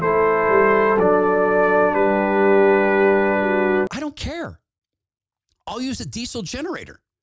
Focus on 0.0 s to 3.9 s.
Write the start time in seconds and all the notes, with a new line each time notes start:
0.00 A3 E4 A4 C5
0.48 G3
0.98 F#3 D4 D5
1.93 G3 G4 B4
3.41 F#4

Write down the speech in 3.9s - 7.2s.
I don't care. I'll use a diesel generator.